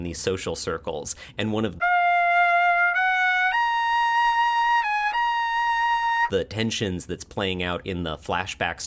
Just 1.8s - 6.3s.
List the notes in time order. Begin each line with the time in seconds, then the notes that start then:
1.80 F5
2.94 F#5
3.52 A#5
4.83 G#5
5.13 A#5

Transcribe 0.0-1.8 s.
these social circles. And one of